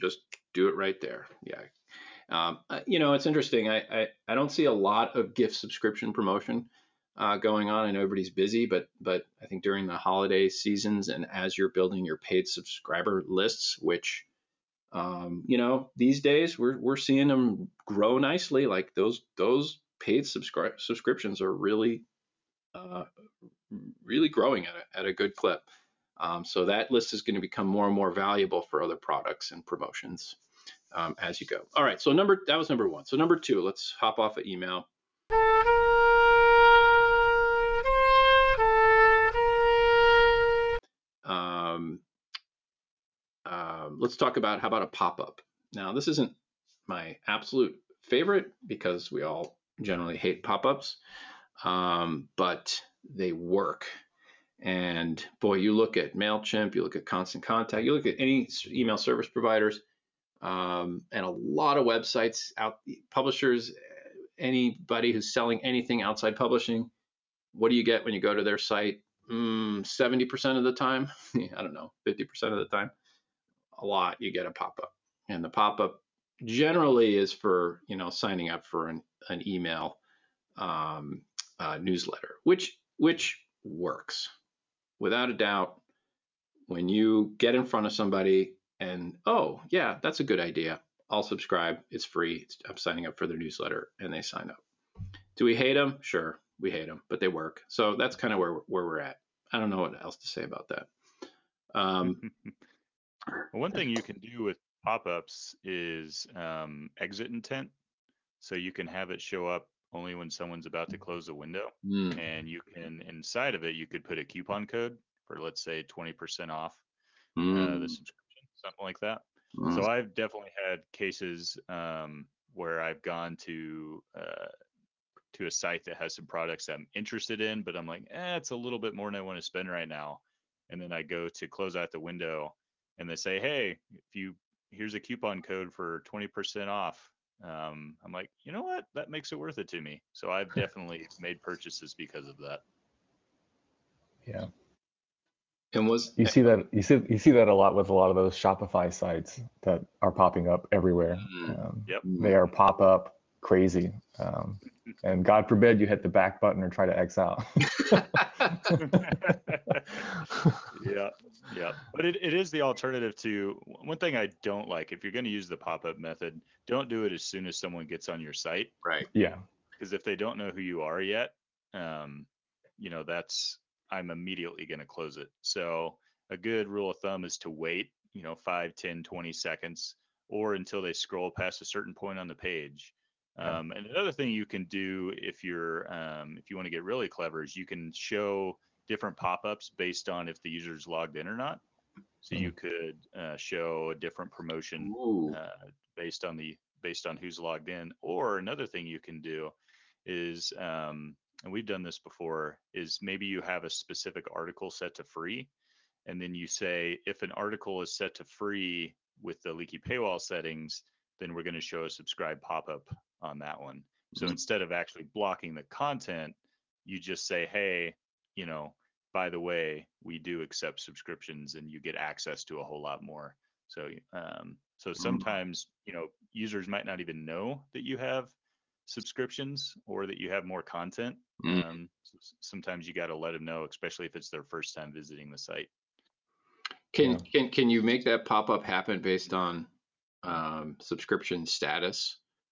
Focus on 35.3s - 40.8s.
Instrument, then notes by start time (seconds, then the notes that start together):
oboe
35.30 A4
35.65 A#4
37.84 C5
38.57 A4
39.33 A#4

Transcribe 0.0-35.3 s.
Just do it right there. Yeah. Um, uh, you know, it's interesting. I, I, I don't see a lot of gift subscription promotion uh, going on. I know everybody's busy, but but I think during the holiday seasons and as you're building your paid subscriber lists, which um, you know these days we're we're seeing them grow nicely. Like those those paid subscri- subscriptions are really uh, really growing at a, at a good clip. Um, so that list is going to become more and more valuable for other products and promotions um, as you go. All right, so number that was number one. So number two, let's hop off of email.